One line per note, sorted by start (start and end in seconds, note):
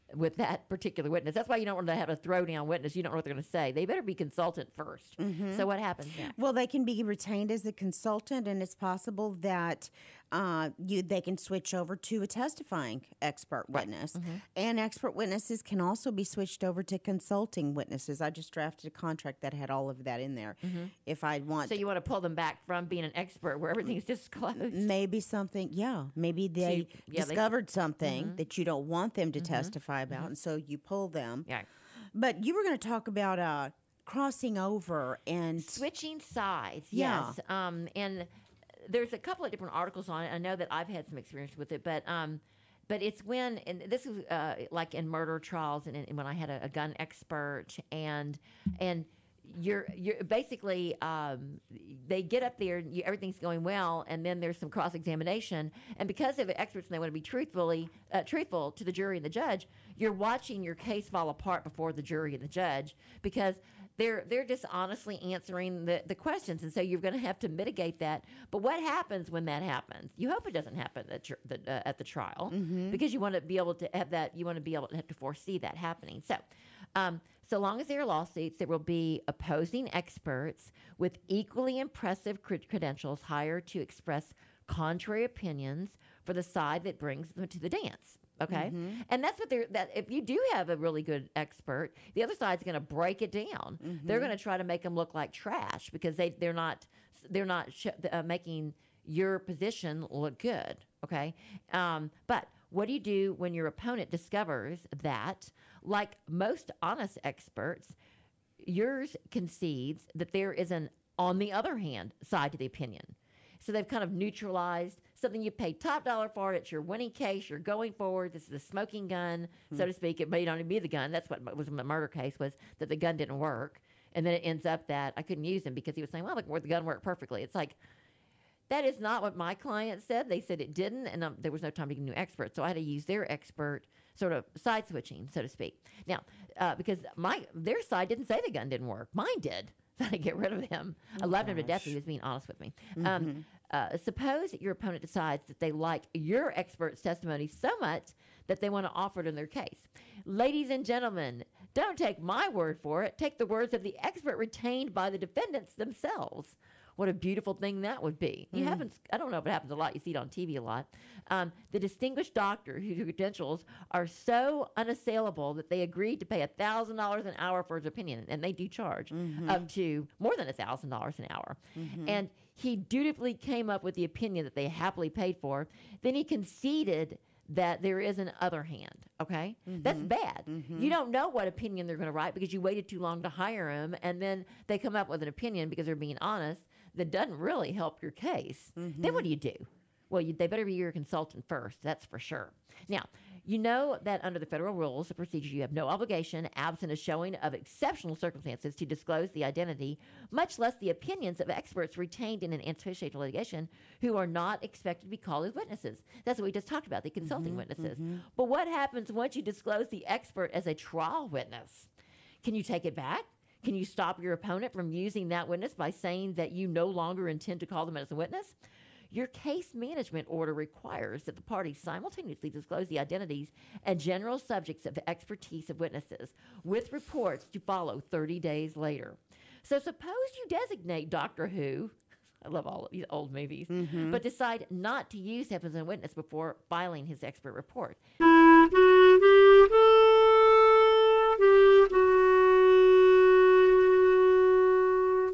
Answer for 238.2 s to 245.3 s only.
238.20 238.67 E4
238.71 239.19 F#4
239.19 239.68 G4
239.69 241.38 A4
241.38 241.87 G4
241.90 245.33 F#4